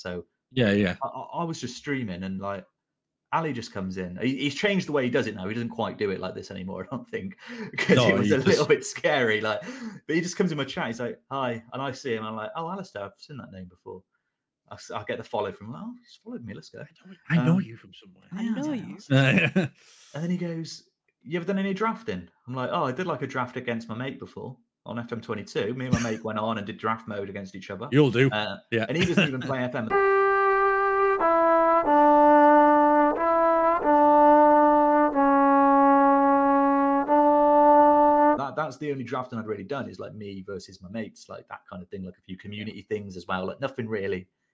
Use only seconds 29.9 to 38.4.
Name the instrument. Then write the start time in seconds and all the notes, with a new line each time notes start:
trombone
29.90 G4
31.20 E4
31.85 D4
33.16 E4
33.82 D4
35.12 C#4
37.07 D4